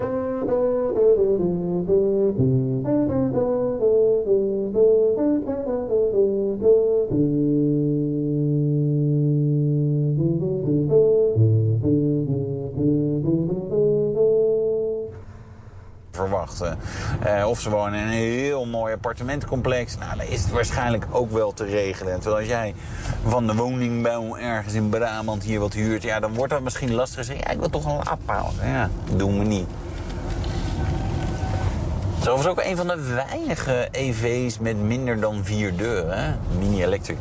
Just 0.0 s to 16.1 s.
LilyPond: \new Staff \with { instrumentName = "tuba" } { \time 4/4 \tempo 4 = 127 c'4 b4 a8 g8 f4 | g4 c4 d'8 c'8 b4 | a4 g4 a4 d'8 cis'8 | b8 a8 g4 a4 d4~ |
d1~ | d4. e8 fis8 d8 a4 | a,4 d4 cis4 d4 | e8 fis8 gis4 a2 | }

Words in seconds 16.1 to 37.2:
verwachten. Uh, of ze wonen in een heel mooi appartementencomplex. Nou, dan is het waarschijnlijk ook wel te regelen. Terwijl als jij van de woningbouw ergens in Brabant hier wat huurt... ja, dan wordt dat misschien lastig. Zeg, ja, ik wil toch een laadpaal. Ja, dat doen we niet. Zo was ook een van de weinige EV's met minder dan vier deuren. Mini Electric